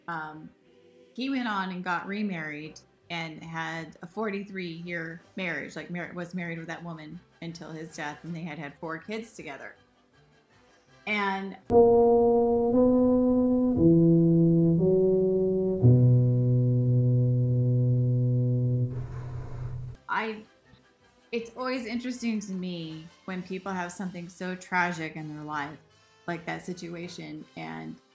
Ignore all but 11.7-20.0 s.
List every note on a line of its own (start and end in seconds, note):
11.70 12.73 A#3
12.73 13.76 B3
13.76 14.78 E3
14.78 15.81 F#3
15.82 18.92 B2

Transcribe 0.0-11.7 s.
um, he went on and got remarried and had a 43 year marriage, like mar- was married with that woman until his death, and they had had four kids together. And